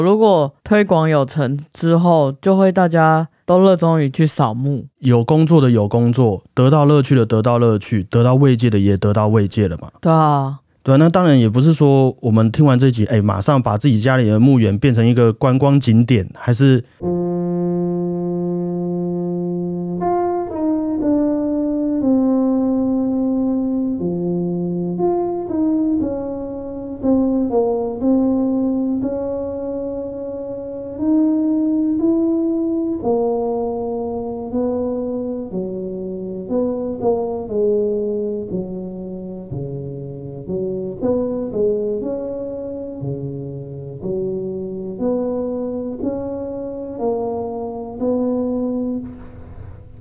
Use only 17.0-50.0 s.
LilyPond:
\new Staff \with { instrumentName = "tuba" } { \time 4/4 \tempo 4 = 60 f2. f'8 dis'8 | d'4 c'2 f4 | f'8 dis'8 cis'4 c'8 ais8 c'4 | cis'2 dis'4 e'4 |
ais4. b4 fis4 b8 | ais8 gis4 fis4 cis4 fis8 | b8 gis8 cis'4 cis4 fis4 | b4 cis'4 ais4 b4 | }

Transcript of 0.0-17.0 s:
如果推广有成之后，就会大家都热衷于去扫墓，有工作的有工作，得到乐趣的得到乐趣，得到慰藉的也得到慰藉了嘛？对啊。对，那当然也不是说我们听完这集，哎，马上把自己家里的墓园变成一个观光景点，还是